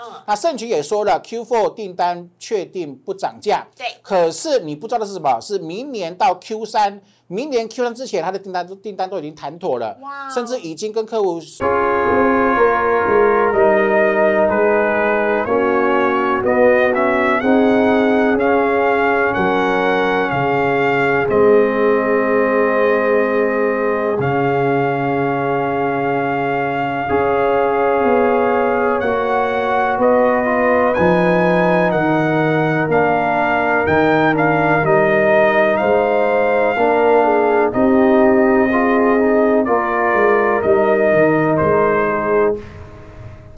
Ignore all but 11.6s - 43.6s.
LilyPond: <<
  \new Staff \with { instrumentName = "trumpet" } { \time 4/4 \tempo 4 = 62 cis''2 dis''4 b'4 | cis''4 dis''8 e''8 fis''4 f''4 | fis''4 f''4 dis''2~ | dis''4 f''2.~ |
f''2 fis''4 dis''4 | gis''4 fis''4 f''4 g''8 f''8 | dis''4 f''2 dis''4~ | dis''4 d''4 dis''4 c''4 | }
  \new Staff \with { instrumentName = "horn" } { \time 4/4 gis'4 ais'2 gis'4 | fis'2 gis'2 | ais'4 gis'2.~ | gis'1 |
cis''2. b'4~ | b'4 ais'2.~ | ais'4 c''4 ais'8 gis'8 g'4 | gis'4 ais'2~ ais'8 gis'8 | }
  \new Staff \with { instrumentName = "trombone" } { \time 4/4 f'2 dis'2 | cis'4 b8 cis'8 dis'4 cis'4~ | cis'2 c'2~ | c'4 cis'2. |
gis'2 fis'4. f'8 | dis'2 d'4 dis'8 d'8 | dis'2 d'4 dis'4 | f'8 dis'8 f'4 dis'2 | }
  \new Staff \with { instrumentName = "tuba" } { \time 4/4 cis'8 c'8 ais8 gis8 g4 gis4 | ais4 b4 c'4 cis'4 | fis4 cis4 gis2~ | gis4 cis2. |
cis'4 b4 ais4 b4 | f4 dis4 ais4 dis4 | g4 gis4 ais4 c'4~ | c'4 ais8 gis8 g8 dis8 gis4 | }
>>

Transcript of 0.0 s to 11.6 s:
嗯。那盛局也说了，Q4 订单确定不涨价。对。可是你不知道的是什么？是明年到 Q 三。明年 Q 三之前，他的订单都订单都已经谈妥了，哇！甚至已经跟客户